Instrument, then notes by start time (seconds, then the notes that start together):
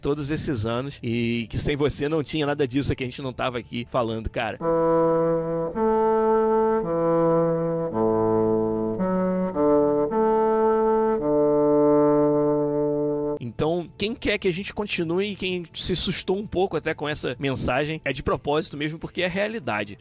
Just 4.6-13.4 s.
bassoon
4.60 E3
5.74 A3
6.82 E3
7.90 A2
8.97 F#3
9.52 D3
10.09 A3
11.19 D3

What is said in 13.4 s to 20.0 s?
Então, quem quer que a gente continue, quem se assustou um pouco até com essa mensagem, é de propósito mesmo, porque é realidade.